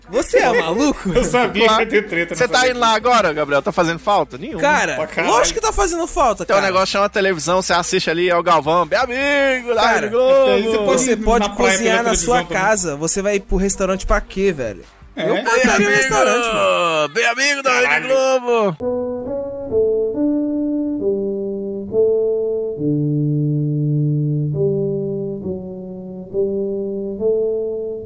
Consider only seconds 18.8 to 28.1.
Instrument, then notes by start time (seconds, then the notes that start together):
tuba
18.80 B3
19.25 C#4
19.70 A3
20.13 D4
20.99 G3
21.91 A3
22.77 D3
24.54 G3
25.42 F#3
26.32 G3
27.19 A3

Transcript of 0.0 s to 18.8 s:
Você é maluco? Eu sabia que ia ter treta Você tá indo lá agora, Gabriel? Tá fazendo falta? Nenhum. Cara, lógico que tá fazendo falta, Tem um cara. negócio chama televisão, você assiste ali, é o Galvão, meu amigo, lá Cara, no Globo. você pode- Você Na pode praia cozinhar na sua também. casa. Você vai ir pro restaurante pra quê, velho? É. Eu Bem cortaria o amigo, restaurante, mano. bem amigo da Rede. Globo.